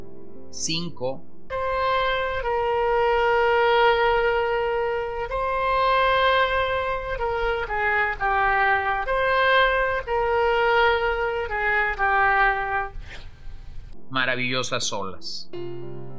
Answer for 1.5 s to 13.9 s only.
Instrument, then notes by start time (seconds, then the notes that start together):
oboe
1.50 C5
2.43 A#4
5.29 C5
7.18 A#4
7.68 G#4
8.19 G4
9.06 C5
10.06 A#4
11.49 G#4
11.97 G4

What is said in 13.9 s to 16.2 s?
maravillosas olas.